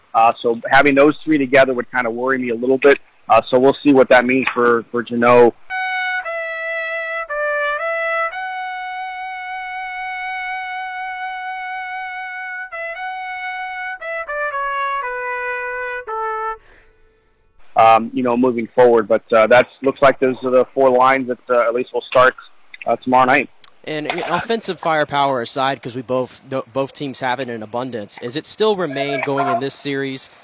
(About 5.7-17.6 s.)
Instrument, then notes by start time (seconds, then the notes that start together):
trumpet
5.70 F#5
6.24 E5
7.28 D5
7.78 E5
8.31 F#5
12.71 E5
12.95 F#5
14.00 E5
14.27 D5
14.51 C#5
15.02 B4
16.07 A4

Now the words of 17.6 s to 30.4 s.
um, you know, moving forward. But uh, that looks like those are the four lines that uh, at least will start uh, tomorrow night. And offensive firepower aside, because we both both teams have it in abundance, is it still remain going in this series?